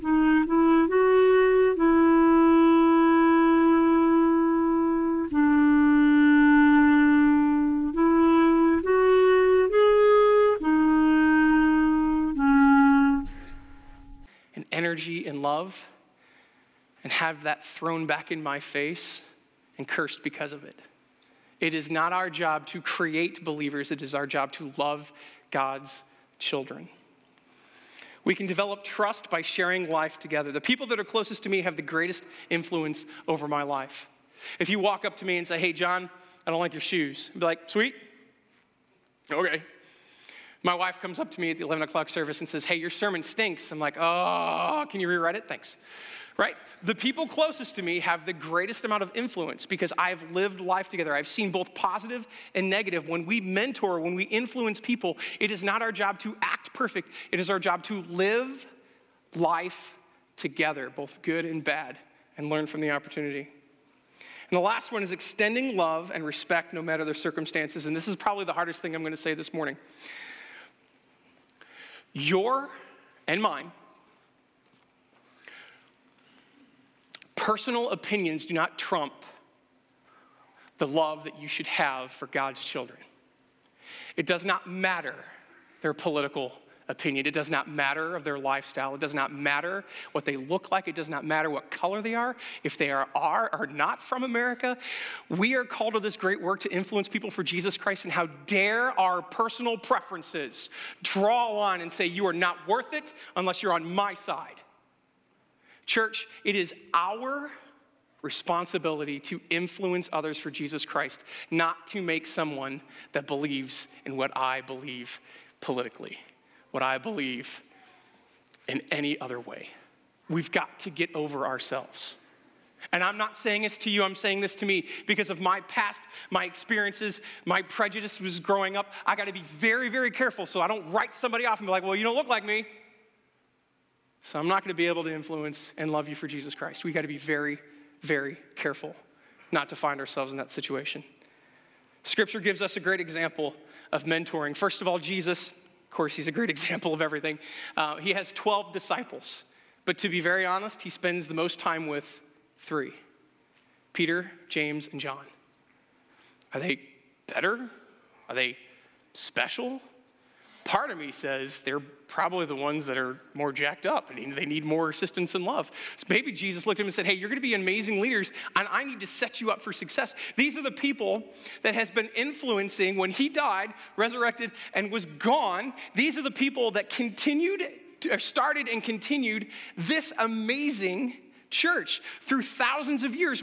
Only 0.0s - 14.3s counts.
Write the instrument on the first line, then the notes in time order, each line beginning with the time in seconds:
clarinet
0.00 D#4
0.46 E4
0.88 F#4
1.76 E4
5.31 D4
7.93 E4
8.82 F#4
9.69 G#4
10.60 D#4
12.34 C#4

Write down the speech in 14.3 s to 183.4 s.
and energy and love and have that thrown back in my face and cursed because of it. It is not our job to create believers, it is our job to love God's children. We can develop trust by sharing life together. The people that are closest to me have the greatest influence over my life. If you walk up to me and say, hey, John, I don't like your shoes, I'd be like, sweet. Okay. My wife comes up to me at the 11 o'clock service and says, hey, your sermon stinks. I'm like, oh, can you rewrite it? Thanks. Right? The people closest to me have the greatest amount of influence because I've lived life together. I've seen both positive and negative. When we mentor, when we influence people, it is not our job to act perfect, it is our job to live life together, both good and bad, and learn from the opportunity. And the last one is extending love and respect no matter the circumstances. And this is probably the hardest thing I'm going to say this morning. Your and mine personal opinions do not trump the love that you should have for God's children. It does not matter their political opinion. It does not matter of their lifestyle. It does not matter what they look like. It does not matter what color they are. If they are, are or not from America, we are called to this great work to influence people for Jesus Christ. And how dare our personal preferences draw on and say, You are not worth it unless you're on my side. Church, it is our responsibility to influence others for Jesus Christ, not to make someone that believes in what I believe politically what I believe in any other way. We've got to get over ourselves. And I'm not saying this to you, I'm saying this to me because of my past, my experiences, my prejudice was growing up. I got to be very, very careful so I don't write somebody off and be like, well, you don't look like me. So I'm not going to be able to influence and love you for Jesus Christ. We got to be very, very careful not to find ourselves in that situation. Scripture gives us a great example of mentoring. First of all, Jesus course, he's a great example of everything. Uh, he has 12 disciples, but to be very honest, he spends the most time with three Peter, James, and John. Are they better? Are they special? Part of me says they're probably the ones that are more jacked up and they need more assistance and love. So maybe Jesus looked at him and said, Hey, you're going to be amazing leaders, and I need to set you up for success. These are the people that has been influencing when he died, resurrected, and was gone. These are the people that continued, started and continued this amazing church through thousands of years.